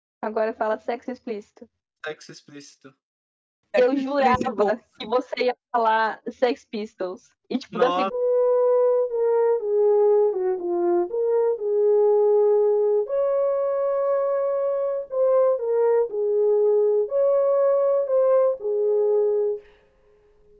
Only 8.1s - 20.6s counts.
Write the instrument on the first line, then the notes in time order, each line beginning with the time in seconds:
horn
8.10 B4
9.10 A#4
9.59 G#4
10.33 F#4
10.59 F4
11.10 A#4
11.58 G#4
13.06 C#5
15.10 C5
15.58 A#4
16.09 G#4
17.08 C#5
18.07 C5
18.60 G#4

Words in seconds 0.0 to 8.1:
Agora fala sexo explícito. Sexo explícito. Eu jurava que você ia falar Sex Pistols. E, tipo, da Nossa.